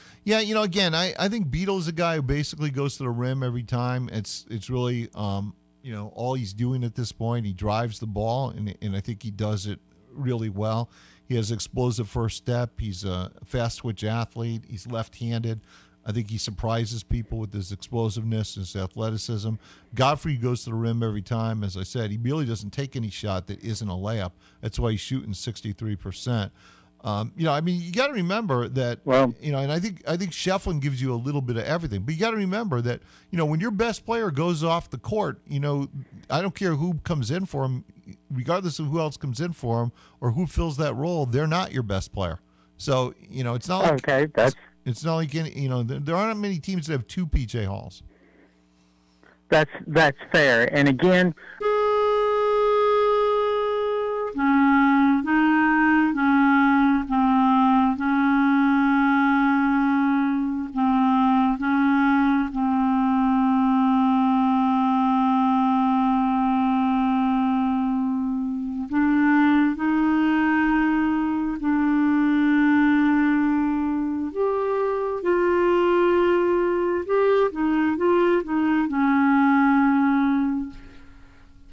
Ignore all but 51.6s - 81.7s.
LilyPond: \new Staff \with { instrumentName = "clarinet" } { \time 4/4 \tempo 4 = 66 gis'2. cis'4 | dis'4 cis'4 c'4 cis'4~ | cis'2 c'4 cis'4 | c'1~ |
c'2. d'4 | dis'2 d'2~ | d'4 g'4 f'2 | g'8 dis'8 f'8 dis'8 cis'2 | }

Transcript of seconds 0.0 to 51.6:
Yeah, you know, again, I, I think Beetle's a guy who basically goes to the rim every time. It's it's really um, you know, all he's doing at this point. He drives the ball and and I think he does it really well. He has explosive first step. He's a fast switch athlete. He's left-handed. I think he surprises people with his explosiveness, and his athleticism. Godfrey goes to the rim every time. As I said, he really doesn't take any shot that isn't a layup. That's why he's shooting 63%. Um, you know, I mean, you got to remember that. Well- you know, and I think I think Schieffelin gives you a little bit of everything, but you got to remember that you know when your best player goes off the court, you know, I don't care who comes in for him, regardless of who else comes in for him or who fills that role, they're not your best player. So you know, it's not like Okay, that's it's not like any, you know there, aren't many teams that have two PJ Halls. that's that's fair. And again,